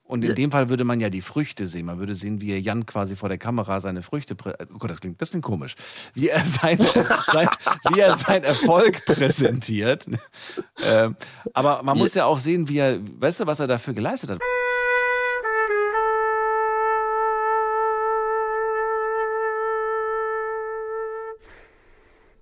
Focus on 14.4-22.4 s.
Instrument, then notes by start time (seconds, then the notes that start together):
trumpet
14.40 B4
15.43 A4
15.68 G#4
15.93 A4